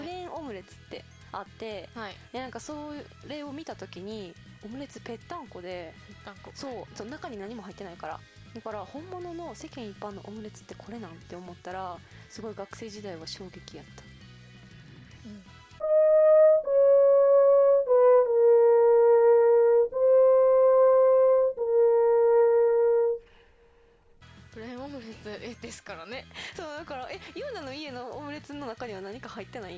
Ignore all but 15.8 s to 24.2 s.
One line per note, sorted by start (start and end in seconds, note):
15.80 16.62 D#5
16.64 17.86 C#5
17.86 18.25 B4
18.25 19.89 A#4
19.92 21.56 C5
21.57 23.21 A#4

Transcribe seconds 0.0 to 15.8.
プレーンオムレツってあってはい。でなんかそれを見た時にオムレツぺったんこでそうその中に何も入ってないから。だから本物の世間一般のオムレツってこれなんて思ったらすごい学生時代は衝撃やった。うん